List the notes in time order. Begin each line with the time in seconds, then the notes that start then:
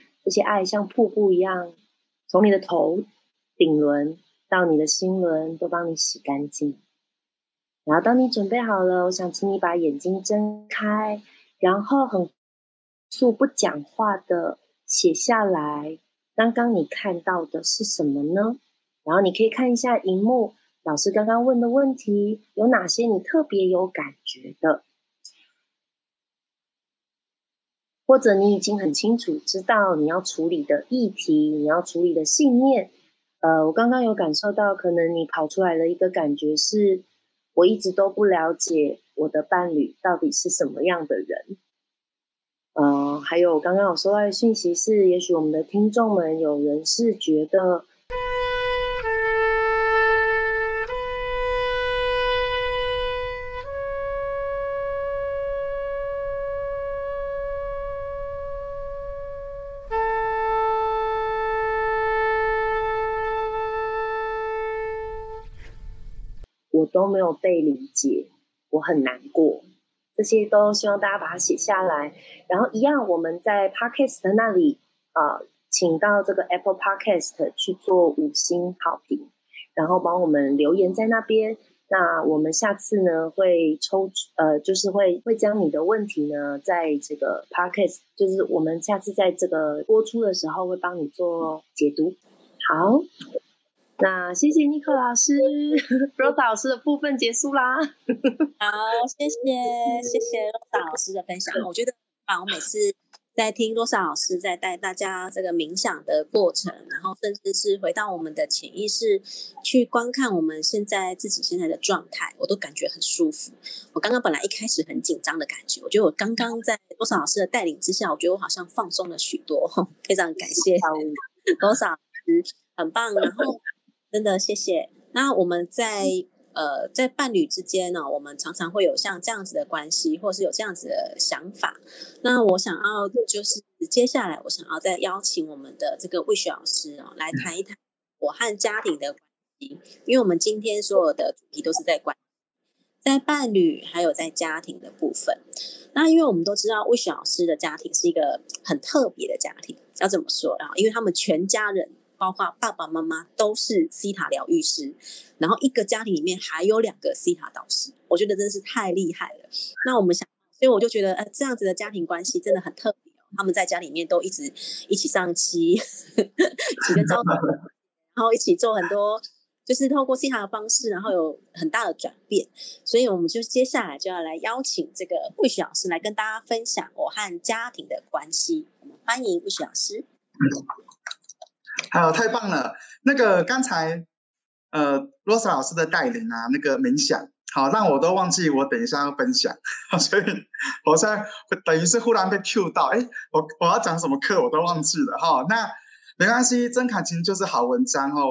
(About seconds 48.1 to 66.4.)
48.10 B4
49.02 A4
50.88 B4
53.63 C#5
59.90 A4